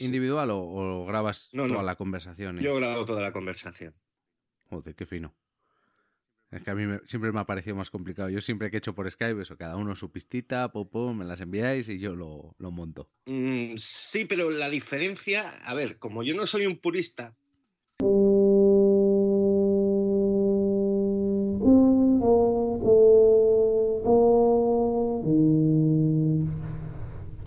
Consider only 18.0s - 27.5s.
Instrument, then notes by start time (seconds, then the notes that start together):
tuba
18.00 G3
21.63 C4
22.20 A#3
22.83 A3
24.04 A#3
25.23 D#3